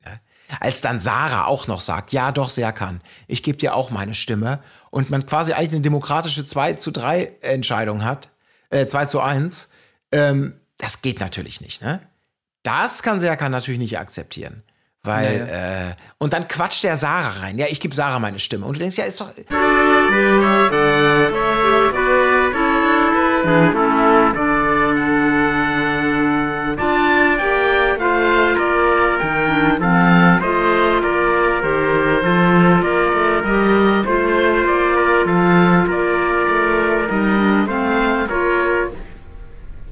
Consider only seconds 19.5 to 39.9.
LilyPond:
<<
  \new Staff \with { instrumentName = "oboe" } { \time 4/4 \tempo 4 = 99 d''4. e''8 fis''4 e''4 | d''4 cis''4 b'4 a'4 | d''4 fis''2. | a''4 g''4 f''4 d''4 |
g''4 f''4 dis''4 d''4 | c''2 d''4 dis''4 | c''4 d''4 f''4 d''4~ | d''4 dis''4 f''4 cis''4 | }
  \new Staff \with { instrumentName = "trumpet" } { \time 4/4 a'4 b'8 cis''8 d''4 cis''4 | b'4 a'4. gis'8 e'4 | a'1 | d''2 c''4 ais'4~ |
ais'4 a'4 c''4 ais'4~ | ais'4 a'4 ais'2 | c''4. ais'8 a'4 ais'4~ | ais'2 c''4 ais'4 | }
  \new Staff \with { instrumentName = "clarinet" } { \time 4/4 fis'4 g'4 a'4. g'8 | fis'4 e'4. d'8 cis'4 | d'1 | f'4 g'4 f'2 |
dis'8 d'8 c'4 f'2 | g'4 f'2 g'4 | f'1~ | f'4 dis'8 d'8 c'4 f'4 | }
  \new Staff \with { instrumentName = "cello" } { \time 4/4 d'4 g4 d4 a4 | b4 cis'8 d'8 e'8 e8 a4 | d1 | d'4 ais4 a4 ais4 |
dis4 f4 a4 ais4 | dis4 f4 ais8 a8 g4 | a4 ais4 f4 ais4 | a4 g4 a4 ais4 | }
>>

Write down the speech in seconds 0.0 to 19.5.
Ne? Als dann Sarah auch noch sagt, ja doch, Serkan, ich gebe dir auch meine Stimme und man quasi eigentlich eine demokratische 2 zu 3 Entscheidung hat, äh, 2 zu 1, ähm, das geht natürlich nicht, ne? Das kann Serkan natürlich nicht akzeptieren. Weil, naja. äh, und dann quatscht der Sarah rein. Ja, ich gebe Sarah meine Stimme. Und du denkst, ja, ist doch,